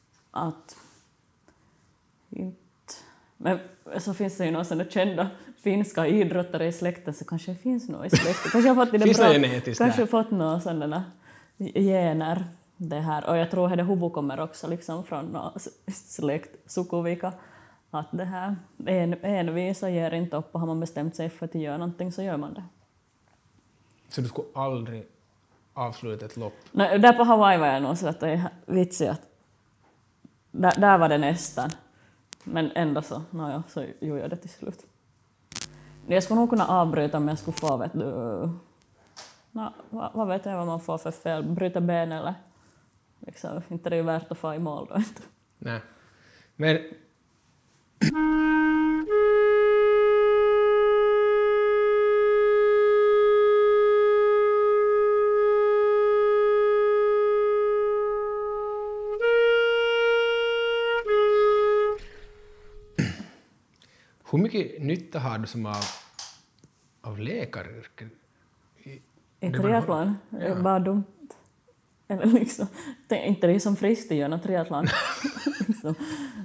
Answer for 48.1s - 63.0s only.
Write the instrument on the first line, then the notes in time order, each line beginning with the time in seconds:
clarinet
48.10 D#4
49.06 G#4
59.19 A#4
61.04 G#4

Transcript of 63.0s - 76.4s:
hur mycket nytta har du som av, av läkaryrket? I- I triathlon, Ja. bara dumt. Eller liksom, det är inte det som friskt att göra triathlon. liksom,